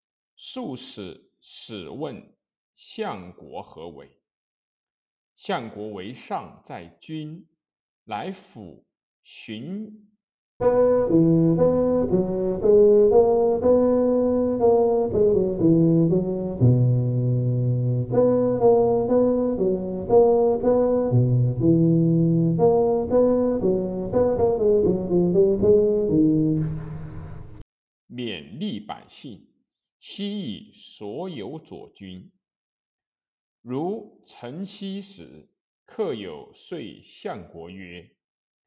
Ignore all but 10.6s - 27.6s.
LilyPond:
\new Staff \with { instrumentName = "tuba" } { \time 4/4 \tempo 4 = 120 b4 e4 b4 fis4 | gis4 ais4 b2 | ais4 gis8 fis8 e4 fis4 | b,2. b4 |
ais4 b4 fis4 ais4 | b4 b,4 e2 | ais4 b4 fis4 b8 ais8 | gis8 fis8 f8 g8 gis4 dis4 | }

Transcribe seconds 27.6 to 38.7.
勉励百姓，悉以所有佐军。如陈豨时，客有遂相国曰